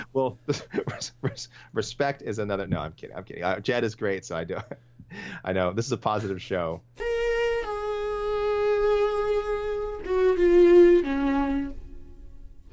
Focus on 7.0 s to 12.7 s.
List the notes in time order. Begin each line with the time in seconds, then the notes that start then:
7.00 A#4
7.63 G#4
10.05 F#4
10.36 F4
11.03 C#4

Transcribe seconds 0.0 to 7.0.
well, res- res- respect is another. No, I'm kidding. I'm kidding. Uh, Jed is great, so I do. I know this is a positive show.